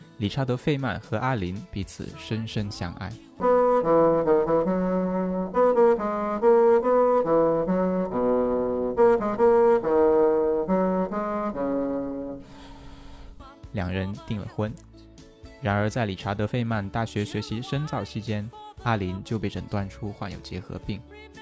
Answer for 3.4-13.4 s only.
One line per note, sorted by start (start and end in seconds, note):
3.40 3.82 B3
3.82 4.24 E3
4.24 4.45 D#3
4.45 4.64 E3
4.64 5.50 F#3
5.53 5.74 B3
5.74 5.95 A#3
5.98 6.40 G#3
6.40 6.81 A#3
6.81 7.23 B3
7.23 7.66 E3
7.66 8.09 F#3
8.09 8.95 B2
8.96 9.17 A#3
9.19 9.37 G#3
9.37 9.80 A#3
9.82 10.67 D#3
10.67 11.09 F#3
11.10 11.53 G#3
11.53 12.38 C#3